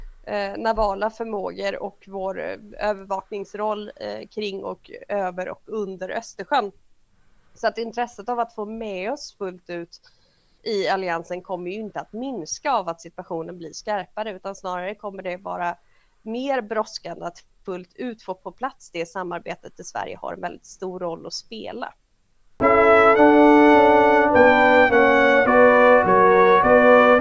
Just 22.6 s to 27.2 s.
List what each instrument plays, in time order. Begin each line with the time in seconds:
22.60 tuba C#4, trombone E4, horn A4, trumpet E5
23.15 trombone D4, tuba D4, trumpet F#5
23.73 tuba C#4
24.30 tuba B3, horn B4, trumpet G5
24.88 tuba A#3, trombone C#4, horn C#5, trumpet F#5
25.45 tuba B3, trombone F#4, horn B4, trumpet D5
26.04 tuba F#3, horn A#4, trumpet C#5
26.62 tuba B3, horn B4, trumpet D5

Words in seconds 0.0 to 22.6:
eh, navala förmågor och vår eh, övervakningsroll eh, kring och över och under Östersjön. Så att intresset av att få med oss fullt ut i alliansen kommer ju inte att minska av att situationen blir skarpare utan snarare kommer det vara mer brådskande att fullt ut få på plats det samarbetet där Sverige har en väldigt stor roll att spela.